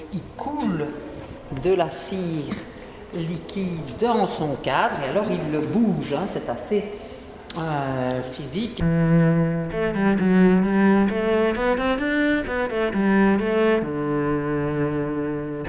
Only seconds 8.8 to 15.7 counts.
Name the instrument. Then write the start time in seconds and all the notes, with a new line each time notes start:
cello
8.80 E3
9.71 A3
9.95 G3
10.19 F#3
10.62 G3
11.09 A3
11.55 B3
11.77 C4
11.98 D4
12.46 B3
12.70 A3
12.93 G3
13.39 A3
13.82 D3